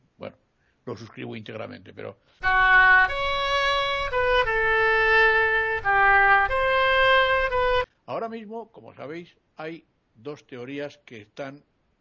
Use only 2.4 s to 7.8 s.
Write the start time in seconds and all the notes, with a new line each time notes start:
2.42 F#4
3.08 C#5
4.11 B4
4.45 A4
5.83 G4
6.49 C5
7.50 B4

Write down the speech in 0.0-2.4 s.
bueno, lo suscribo íntegramente, pero